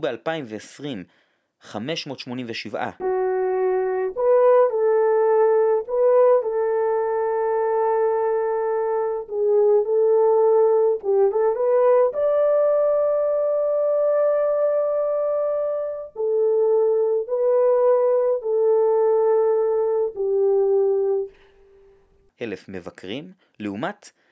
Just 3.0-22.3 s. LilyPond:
\new Staff \with { instrumentName = "horn" } { \time 4/4 \tempo 4 = 105 fis'2 b'4 a'4~ | a'4 b'4 a'2~ | a'2. gis'4 | a'2 g'8 a'8 b'4 |
d''1~ | d''2. a'4~ | a'4 b'2 a'4~ | a'2 g'2 | }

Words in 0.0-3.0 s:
ב-2020 587